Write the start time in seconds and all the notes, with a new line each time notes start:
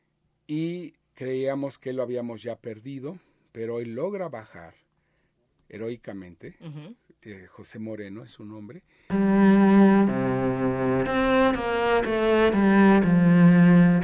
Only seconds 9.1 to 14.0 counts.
9.10 G3
10.07 C3
11.05 C4
11.54 A#3
12.05 A3
12.52 G3
13.03 F3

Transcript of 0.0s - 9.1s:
Y creíamos que lo habíamos ya perdido, pero él logra bajar heroicamente. Eh, José Moreno es su nombre.